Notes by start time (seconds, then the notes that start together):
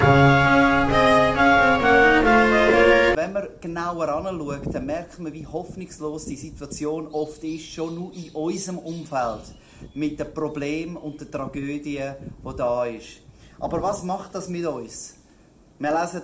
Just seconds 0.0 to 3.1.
0.00 C#3 G#4 C#5 F5
0.43 C#4
0.89 C4 D#5
1.35 C#4 C#5 F5
1.58 C4
1.79 A#3 C#4 F#5
2.02 D#4
2.23 A3 F4 C5 F5
2.50 D#5
2.72 A#3 C#5
2.91 A#4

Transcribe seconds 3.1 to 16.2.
wenn man genauer anschaut, dann merkt man, wie hoffnungslos die Situation oft ist, schon nur in unserem Umfeld, mit den Problemen und den Tragödien, die da ist. Aber was macht das mit uns? Wir lesen,